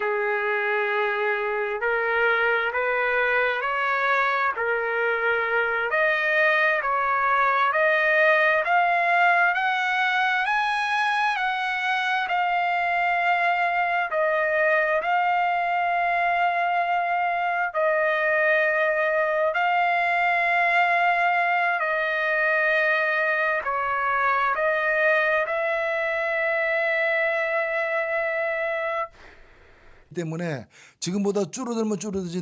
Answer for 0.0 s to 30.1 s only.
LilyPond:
\new Staff \with { instrumentName = "trumpet" } { \time 4/4 \tempo 4 = 66 gis'2 ais'4 b'4 | cis''4 ais'4. dis''4 cis''8~ | cis''8 dis''4 f''4 fis''4 gis''8~ | gis''8 fis''4 f''2 dis''8~ |
dis''8 f''2. dis''8~ | dis''4. f''2~ f''8 | dis''2 cis''4 dis''4 | e''1 | }